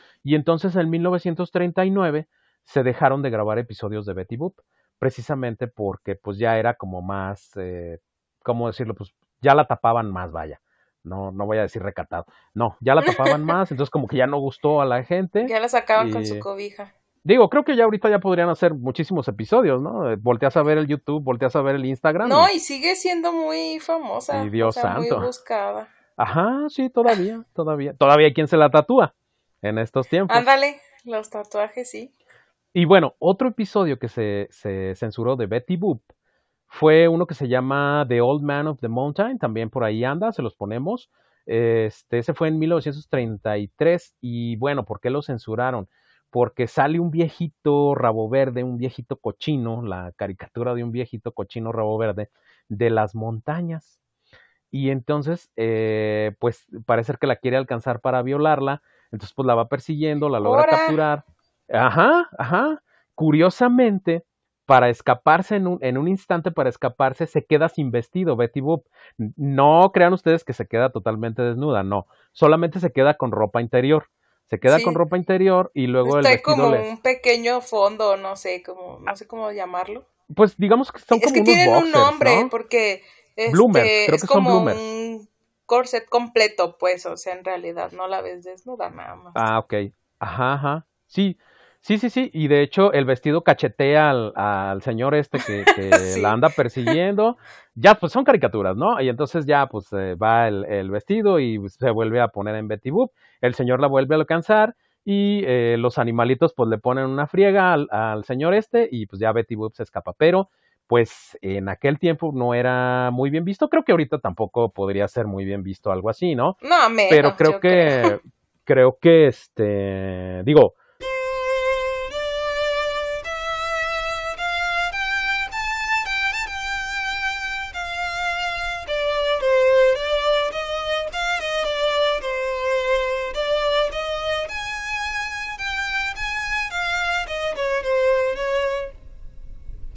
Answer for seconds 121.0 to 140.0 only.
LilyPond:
\new Staff \with { instrumentName = "violin" } { \time 4/4 \tempo 4 = 107 c''2 d''2 | e''2 f''4 g''4 | a''4 g''8 a''16 g''2~ g''16 | f''2 d''4 c''4 |
d''4 dis''4 f''8 dis''8 d''4 | c''2 d''4 dis''4 | gis''2 g''4 gis''4 | f''4 dis''8 cis''8 c''4 cis''4 | }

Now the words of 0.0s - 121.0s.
Y entonces en 1939 se dejaron de grabar episodios de Betty Boop, precisamente porque pues ya era como más, eh, ¿cómo decirlo? Pues ya la tapaban más, vaya no, no voy a decir recatado. No, ya la tapaban más, entonces como que ya no gustó a la gente. Ya la sacaban con su cobija. Digo, creo que ya ahorita ya podrían hacer muchísimos episodios, ¿no? Eh, volteas a ver el YouTube, volteas a ver el Instagram. No, y sigue siendo muy famosa. Y Dios santo. Muy buscada. Ajá, sí, todavía, todavía. Todavía hay quien se la tatúa en estos tiempos. Ándale, los tatuajes, sí. Y bueno, otro episodio que se, se censuró de Betty Boop fue uno que se llama The Old Man of the Mountain, también por ahí anda, se los ponemos. Este, ese fue en 1933 y bueno, ¿por qué lo censuraron? Porque sale un viejito rabo verde, un viejito cochino, la caricatura de un viejito cochino rabo verde de las montañas. Y entonces, eh, pues parece que la quiere alcanzar para violarla, entonces pues la va persiguiendo, la logra capturar. Ajá, ajá. Curiosamente, para escaparse en un, en un instante, para escaparse, se queda sin vestido, Betty Boop. No crean ustedes que se queda totalmente desnuda, no. Solamente se queda con ropa interior. Se queda con ropa interior y luego el vestido como un pequeño fondo, no sé cómo, no sé cómo llamarlo. Pues digamos que son es como que tienen un nombre, porque este, bloomers, creo que es como son bloomers. un corset completo, pues, o sea, en realidad no la ves desnuda nada más. Ah, ok. Ajá, ajá. Sí, Sí, sí, sí, y de hecho el vestido cachetea al, al señor este que, la anda persiguiendo. Ya, pues son caricaturas, ¿no? Y entonces ya, pues eh, va el, el, vestido y se vuelve a poner en Betty Boop. El señor la vuelve a alcanzar y eh, los animalitos pues le ponen una friega al, al, señor este y pues ya Betty Boop se escapa. Pero pues en aquel tiempo no era muy bien visto. Creo que ahorita tampoco podría ser muy bien visto algo así, ¿no? No, menos, Pero creo que, creo que este, digo,